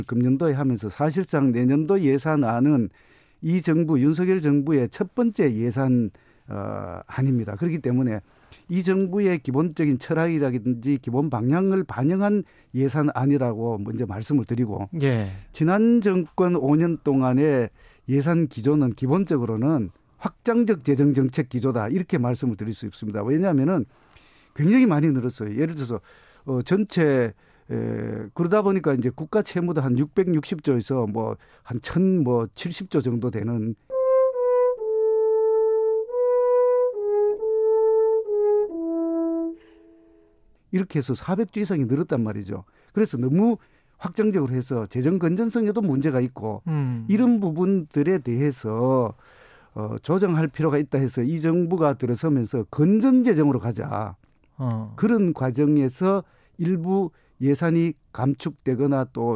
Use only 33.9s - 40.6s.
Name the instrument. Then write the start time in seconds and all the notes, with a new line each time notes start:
horn
33.90 C5
34.33 B4
34.77 A4
36.08 B4
36.93 G#4
37.38 A4
38.25 G#4
38.69 E4